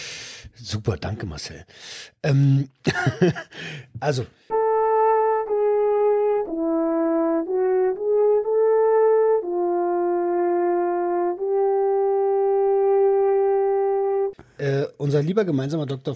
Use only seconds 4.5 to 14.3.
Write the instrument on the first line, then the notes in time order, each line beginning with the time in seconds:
horn
4.50 A4
5.47 G#4
6.47 E4
7.46 F#4
7.95 G#4
8.43 A4
9.42 F4
11.37 G4